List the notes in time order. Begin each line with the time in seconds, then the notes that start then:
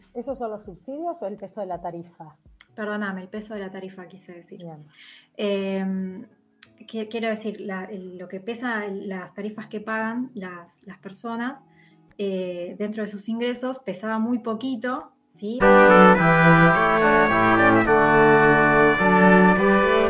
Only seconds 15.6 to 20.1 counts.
15.60 G3 B3 D4 G4
15.87 F#3 A4
16.14 E3 E4 G4 B4
16.73 A3 C#5
17.00 D4 F#4
17.28 A2 E4 G4
17.57 C#4 D5
17.75 E5
17.84 D3 A3 F#4 D5
18.98 F#3 D4 A4
19.57 G3 G4 B4
19.83 A3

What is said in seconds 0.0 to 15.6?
¿Esos son los subsidios o el peso de la tarifa? Perdóname, el peso de la tarifa quise decir. Em, quiero decir, lo que pesa las tarifas que pagan las, personas eh, dentro de sus ingresos pesaba muy poquito, ¿sí?